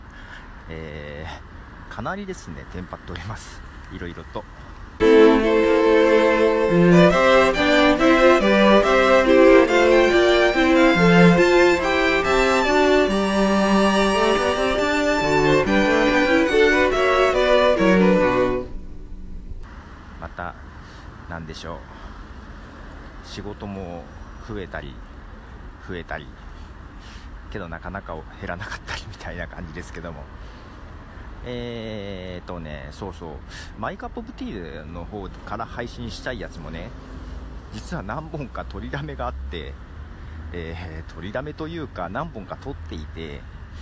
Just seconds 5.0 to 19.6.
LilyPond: <<
  \new Staff \with { instrumentName = "violin" } { \time 4/4 \tempo 4 = 141 a'4 c''2.~ | c''8 d''8 e''4 g''4 e''4 | d''4 e''4 c''4 f''8 g''8~ | g''4. f''4. a''4 |
g''4 a''2 ais''4~ | ais''2. a''4~ | a''4 g''2 fis''4 | e''4 d''4 cis''8 b'4. | }
  \new Staff \with { instrumentName = "violin" } { \time 4/4 e'4 a'2.~ | a'8 b'8 c''4 d''4 c''4 | b'4 c''4 g'4 c''4 | d''4 c''2.~ |
c''4 e''4 d''2~ | d''1~ | d''8 c''8 b'2 a'8 b'8 | cis''4 b'4 ais'4 fis'4 | }
  \new Staff \with { instrumentName = "viola" } { \time 4/4 c'4 e'2. | f'4 g'4 d'4 e'8 f'8 | g'2 e'4 f'4~ | f'4 e'4 a'4 f'4 |
g'2 fis'4 g'4~ | g'1 | fis'4 d'4. e'8 fis'4~ | fis'2 e'8 d'4. | }
  \new Staff \with { instrumentName = "cello" } { \time 4/4 a4. ais8 a2 | f4 c'4 b4 c'4 | g4 c'4. ais8 a4 | ais4 c'4 f4 f'4 |
e'4 c'4 d'4 g4~ | g4. a8 b8 c'8 d'4 | d4 g8 a8 b8 cis'8 d'4 | ais4 b4 fis4 b,4 | }
>>